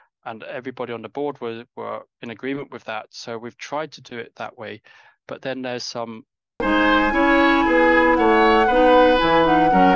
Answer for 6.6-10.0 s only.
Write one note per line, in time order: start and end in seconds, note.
6.60 7.12 G#3
6.60 7.10 D#4
6.60 7.13 C5
6.60 8.14 G#5
7.10 7.64 C#4
7.10 8.65 E4
7.10 7.65 C#5
7.65 8.18 B3
7.65 8.17 G#4
8.14 8.67 A3
8.14 8.66 C#5
8.14 9.17 F#5
8.66 9.19 B3
8.66 9.17 D#4
8.66 9.70 B4
9.17 9.72 E3
9.17 9.42 E4
9.17 9.44 G#5
9.42 9.68 D#4
9.42 9.96 F#5
9.70 9.96 F#3
9.70 9.96 C#4
9.70 9.96 A#4